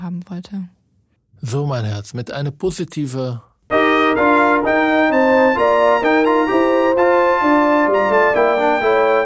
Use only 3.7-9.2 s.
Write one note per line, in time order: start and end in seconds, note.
3.70 4.16 D#4
3.70 4.17 G4
3.70 5.09 A#4
3.70 4.15 D#5
4.15 4.63 D4
4.15 4.64 F4
4.15 4.62 F5
4.64 5.54 D#4
4.64 5.09 D#4
4.64 5.11 G5
5.09 5.56 C4
5.09 5.57 C5
5.09 5.58 A5
5.54 6.01 A#3
5.54 6.01 F4
5.54 6.00 D5
5.54 6.04 A#5
6.00 6.48 D#4
6.00 6.25 D#4
6.00 6.47 A#4
6.00 6.25 G5
6.25 6.47 F4
6.25 6.94 A#5
6.47 6.95 E4
6.47 6.93 G4
6.47 7.41 C5
6.95 7.41 F4
6.95 8.34 F4
6.95 7.90 A5
7.41 7.86 D4
7.41 8.80 D5
7.86 8.09 G3
7.93 8.12 A#5
8.09 8.32 A3
8.09 8.35 A5
8.34 8.80 A#3
8.34 8.57 E4
8.34 9.25 G5
8.58 8.81 D4
8.81 9.25 A3
8.81 9.25 E4
8.81 9.25 C#5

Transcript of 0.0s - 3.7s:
haben wollte. So, mein Herz, mit einer positive